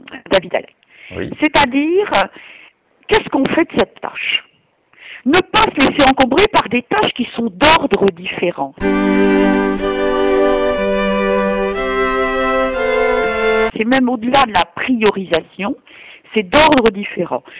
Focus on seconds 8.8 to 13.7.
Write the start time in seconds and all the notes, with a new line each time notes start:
8.80 G3 B3 D4 G4
9.77 B3 D4 G4 D5
10.74 G3 G4 B4
11.74 C4 C5 E5
12.73 B3 A4 F5
13.25 A3